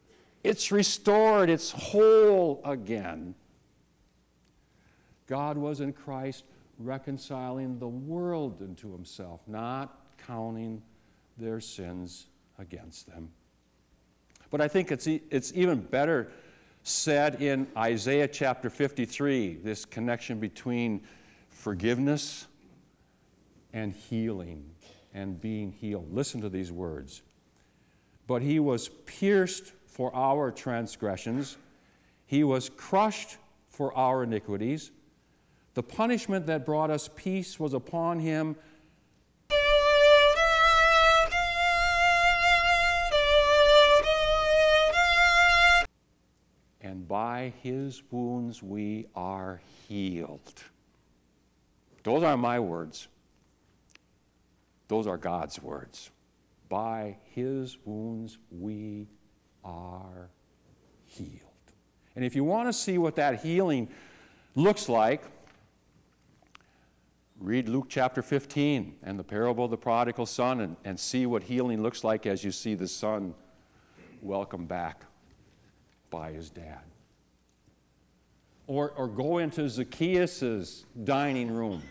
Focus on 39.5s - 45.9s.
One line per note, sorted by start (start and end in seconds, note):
39.50 40.35 D5
40.35 41.26 E5
41.31 43.11 F5
43.11 44.02 D5
44.03 44.92 D#5
44.92 45.83 F5